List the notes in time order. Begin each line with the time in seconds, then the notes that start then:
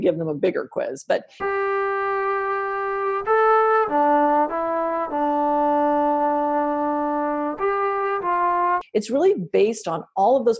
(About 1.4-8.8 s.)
1.40 G4
3.26 A4
3.88 D4
4.49 E4
5.10 D4
7.59 G4
8.21 F4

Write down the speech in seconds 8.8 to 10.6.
it's really based on all of those